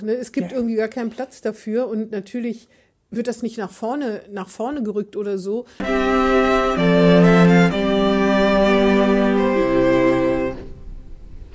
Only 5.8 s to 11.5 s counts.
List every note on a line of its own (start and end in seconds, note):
5.80 6.74 C4
5.80 8.65 C4
5.80 6.78 G4
5.80 6.76 E5
6.76 7.70 F3
6.76 7.71 A4
6.76 7.23 D5
7.23 7.47 E5
7.47 7.70 F5
7.70 9.60 G3
7.70 10.52 G4
7.70 9.34 D5
8.65 9.56 B3
9.37 10.54 C5
9.56 10.54 C3
9.56 10.49 E4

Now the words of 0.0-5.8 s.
Ne? Es gibt irgendwie gar keinen Platz dafür und natürlich wird das nicht nach vorne, nach vorne gerückt oder so.